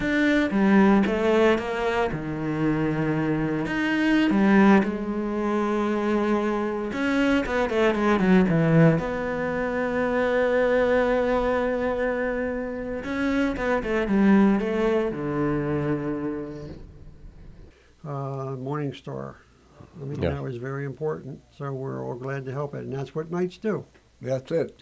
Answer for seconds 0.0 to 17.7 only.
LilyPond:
\new Staff \with { instrumentName = "cello" } { \time 4/4 \tempo 4 = 115 d'4 g4 a4 ais4 | dis2. dis'4~ | dis'16 g4 gis2~ gis8.~ | gis4~ gis16 cis'4 b8 a8 gis8 fis16~ |
fis16 e4 b2~ b8.~ | b1~ | b4 cis'4 b8 a8 g4 | a4 d2. | }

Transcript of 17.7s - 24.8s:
uh, Morning Star. I mean, Yeah. that was very important. So we're all glad to help it, and that's what Knights do. That's it.